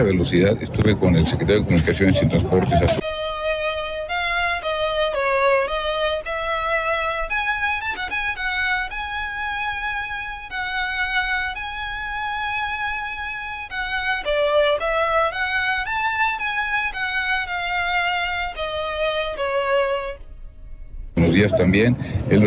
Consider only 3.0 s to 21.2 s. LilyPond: \new Staff \with { instrumentName = "violin" } { \time 4/4 \tempo 4 = 112 dis''2 f''4 dis''4 | cis''4 dis''4 e''2 | gis''4 a''16 fis''16 gis''8 fis''4 gis''4~ | gis''2 fis''2 |
gis''1 | fis''4 d''4 e''4 fis''4 | a''4 gis''4 fis''4 f''4~ | f''4 dis''4. cis''4. | }